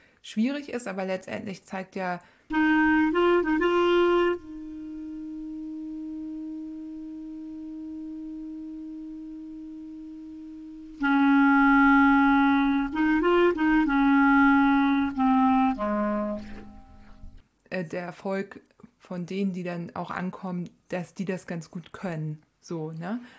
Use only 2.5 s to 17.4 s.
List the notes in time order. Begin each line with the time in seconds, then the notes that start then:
2.50 D#4
3.11 F4
3.43 D#4
3.59 F4
4.35 D#4
10.99 C#4
12.92 D#4
13.21 F4
13.55 D#4
13.85 C#4
15.15 C4
15.75 G#3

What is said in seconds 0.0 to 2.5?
schwierig ist, aber letztendlich zeigt ja